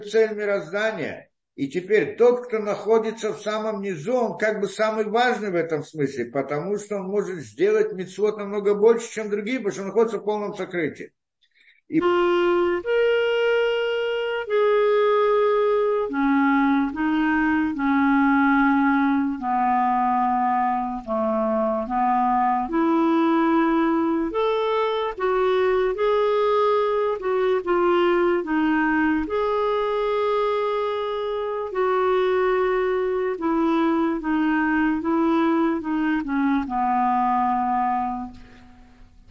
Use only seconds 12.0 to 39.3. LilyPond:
\new Staff \with { instrumentName = "clarinet" } { \time 4/4 \tempo 4 = 73 f'4 ais'2 gis'4~ | gis'4 cis'4 dis'4 cis'4~ | cis'4 b2 a4 | b4 e'2 a'4 |
fis'4 gis'4. fis'8 f'4 | dis'4 gis'2. | fis'2 e'4 dis'4 | e'4 dis'8 cis'8 b2 | }